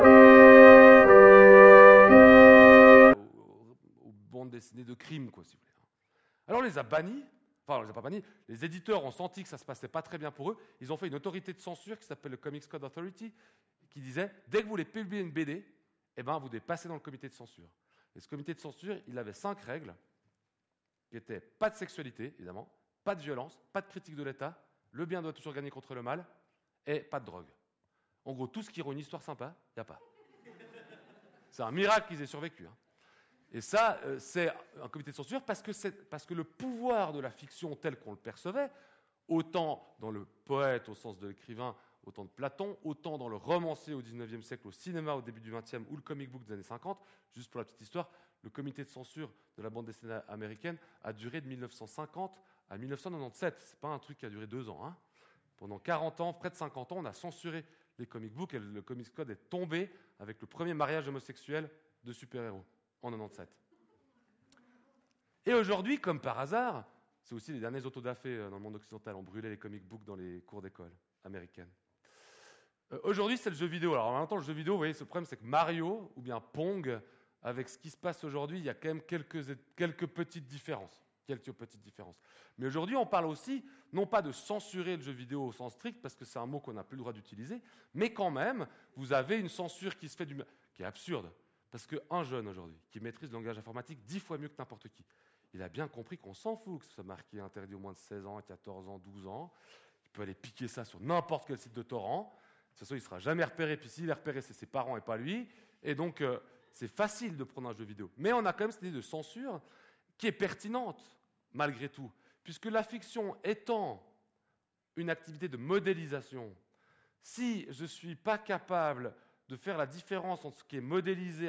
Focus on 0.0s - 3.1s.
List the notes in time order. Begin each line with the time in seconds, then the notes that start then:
0.00 C4 G4 C5 D#5
1.04 G3 B4 D5
2.08 C4 C5 D#5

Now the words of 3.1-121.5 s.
aux, bandes dessinées de crime, quoi, si vous voulez. Alors on les a bannis, enfin on les a pas bannis, les éditeurs ont senti que ça se passait pas très bien pour eux, ils ont fait une autorité de censure qui s'appelle le Comics Code Authority, qui disait, dès que vous voulez publier une BD, eh ben, vous devez passer dans le comité de censure. Et ce comité de censure, il avait cinq règles, qui étaient pas de sexualité, évidemment, pas de violence, pas de critique de l'État, le bien doit toujours gagner contre le mal, et pas de drogue. En gros, tout ce qui rend une histoire sympa, il n'y a pas. C'est un miracle qu'ils aient survécu. Hein. Et ça, euh, c'est un comité de censure parce que, le pouvoir de la fiction tel qu'on le percevait, autant dans le poète au sens de l'écrivain, autant de Platon, autant dans le romancier au XIXe siècle, au cinéma au début du XXe ou le comic book des années 50. Juste pour la petite histoire, le comité de censure de la bande dessinée américaine a duré de 1950 à 1997. Ce n'est pas un truc qui a duré deux ans. Hein. Pendant 40 ans, près de 50 ans, on a censuré les comic books et le Comics Code est tombé avec le premier mariage homosexuel de super-héros en 97. Et aujourd'hui, comme par hasard, c'est aussi les derniers autodafés euh, dans le monde occidental ont brûlé les comic books dans les cours d'école américaines. Euh, aujourd'hui, c'est le jeu vidéo. Alors, en même temps, le jeu vidéo, vous voyez, ce problème, c'est que Mario ou bien Pong, avec ce qui se passe aujourd'hui, il y a quand même quelques, quelques petites différences quelques petites différences. Mais aujourd'hui, on parle aussi, non pas de censurer le jeu vidéo au sens strict, parce que c'est un mot qu'on n'a plus le droit d'utiliser, mais quand même, vous avez une censure qui se fait du... qui est absurde. Parce qu'un jeune aujourd'hui, qui maîtrise le langage informatique dix fois mieux que n'importe qui, il a bien compris qu'on s'en fout que ce soit marqué interdit au moins de 16 ans, 14 ans, 12 ans. Il peut aller piquer ça sur n'importe quel site de torrent. De toute façon, il ne sera jamais repéré. Puis s'il est repéré, c'est ses parents et pas lui. Et donc, euh, c'est facile de prendre un jeu vidéo. Mais on a quand même cette idée de censure qui est pertinente malgré tout, puisque la fiction étant une activité de modélisation, si je ne suis pas capable de faire la différence entre ce qui est modélisé